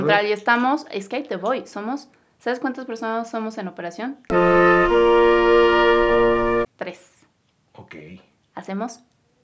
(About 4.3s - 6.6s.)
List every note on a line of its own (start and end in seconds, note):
4.30 4.88 F3
4.30 6.65 F4
4.30 4.88 A4
4.30 4.89 D#5
4.88 6.05 A#3
4.88 6.65 A#4
4.88 6.65 D5
6.06 6.65 A#2